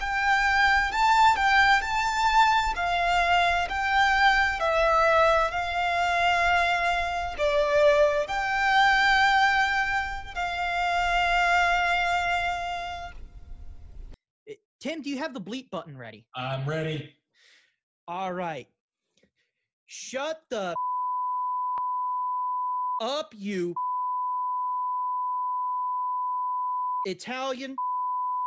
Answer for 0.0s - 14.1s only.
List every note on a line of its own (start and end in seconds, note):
0.00 0.91 G5
0.91 1.36 A5
1.36 1.81 G5
1.81 2.73 A5
2.76 3.68 F5
3.68 4.59 G5
4.59 5.50 E5
5.50 7.35 F5
7.38 8.27 D5
8.27 10.34 G5
10.34 13.11 F5